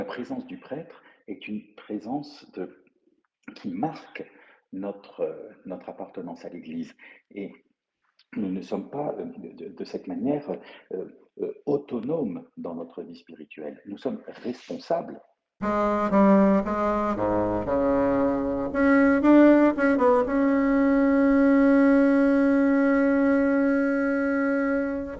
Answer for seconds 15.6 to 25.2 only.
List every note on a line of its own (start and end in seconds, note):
15.61 16.10 G#3
16.10 16.62 G3
16.64 17.16 G#3
17.16 17.65 G#2
17.65 18.68 C#3
18.72 19.22 C#4
19.22 19.73 D4
19.76 19.97 C#4
19.97 20.23 B3
20.26 25.17 C#4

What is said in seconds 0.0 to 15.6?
présence du prêtre est une présence de, qui marque notre, notre appartenance à l'Église. Et nous ne sommes pas euh, de, cette manière euh, euh, autonomes dans notre vie spirituelle. Nous sommes responsables